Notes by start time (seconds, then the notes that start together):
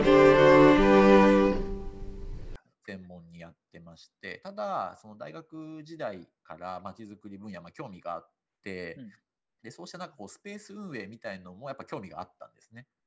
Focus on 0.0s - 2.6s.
0.00 D3 D4 G4 C5
0.38 F#4
0.76 G3 G4 B4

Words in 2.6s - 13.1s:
専門にやってまして、ただ、その大学時代からまちづくり分野、まあ、興味があって、うん。でそうしたなんかこうスペース運営みたいのもやっぱ興味があったんですね。